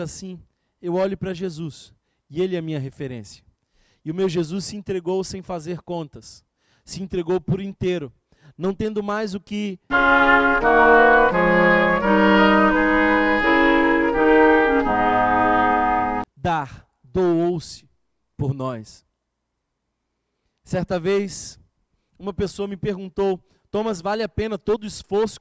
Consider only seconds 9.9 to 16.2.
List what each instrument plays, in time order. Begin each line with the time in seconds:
9.90 bassoon C#3, clarinet C#4, oboe F4, flute G#4
10.60 bassoon D#3, clarinet A#3, oboe F#4, flute A#4
10.97 flute B4
11.30 bassoon F3, clarinet G#3, oboe G#4, flute C#5
12.00 bassoon G3, clarinet D#4, oboe A#4
12.37 flute D#5
12.70 bassoon G#3, oboe G#4, flute B4
13.40 bassoon C#3, clarinet E4, flute A#4
14.12 bassoon D#3, clarinet D#4, oboe G4
14.46 flute G#4
14.66 clarinet C#4
14.83 bassoon G#2, clarinet B3, oboe D#4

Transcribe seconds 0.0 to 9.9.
assim. Eu olho para Jesus e Ele é a minha referência. E o meu Jesus se entregou sem fazer contas, se entregou por inteiro, não tendo mais o que